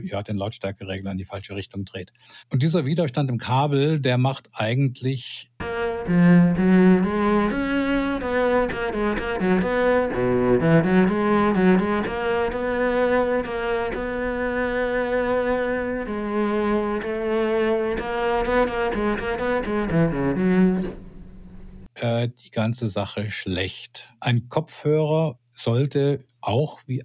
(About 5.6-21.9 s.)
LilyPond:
\new Staff \with { instrumentName = "cello" } { \time 4/4 \tempo 4 = 126 ais4 f4 fis4 gis4 | cis'4. b4 ais8 gis8 ais8 | fis8 b4 b,4 e8 fis8 gis8~ | gis8 fis8 gis8 ais4 b4.~ |
b8 ais4 b2~ b8~ | b2 gis2 | a2 ais4 b8 ais8 | gis8 ais8 b8 gis8 e8 cis8 fis4 | }